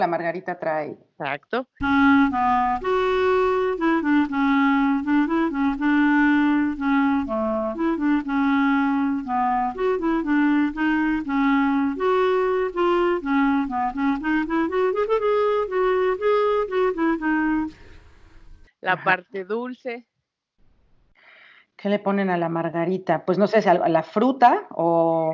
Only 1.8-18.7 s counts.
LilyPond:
\new Staff \with { instrumentName = "clarinet" } { \time 4/4 \tempo 4 = 121 cis'4 b4 fis'2 | e'8 d'8 cis'4. d'8 e'8 cis'8 | d'2 cis'4 a4 | e'8 d'8 cis'2 b4 |
fis'8 e'8 d'4 dis'4 cis'4~ | cis'8 fis'4. f'4 cis'4 | b8 cis'8 dis'8 e'8 fis'8 gis'16 a'16 gis'4 | fis'4 gis'4 fis'8 e'8 dis'4 | }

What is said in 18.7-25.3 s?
La Ajá. parte dulce. ¿Qué le ponen a la margarita? Pues no sé, a la fruta o...